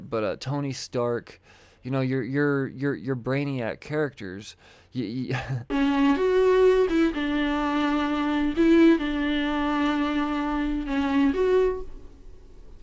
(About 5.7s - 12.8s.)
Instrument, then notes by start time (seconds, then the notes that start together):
viola
5.70 C#4
6.16 F#4
6.89 E4
7.13 D4
8.56 E4
8.98 D4
10.86 C#4
11.34 F#4